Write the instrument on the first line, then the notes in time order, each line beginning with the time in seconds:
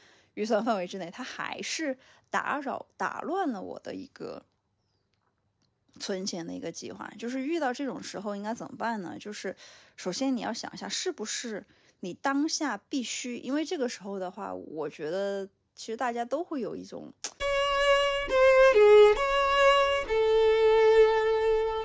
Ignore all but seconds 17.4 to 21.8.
violin
17.40 C#5
18.29 C5
18.74 G#4
19.16 C#5
20.07 A4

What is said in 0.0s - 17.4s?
预算范围之内，它还是打扰打乱了我的一个。存钱的一个计划，就是遇到这种时候应该怎么办呢？就是首先你要想一下，是不是你当下必须？因为这个时候的话，我觉得其实大家都会有一种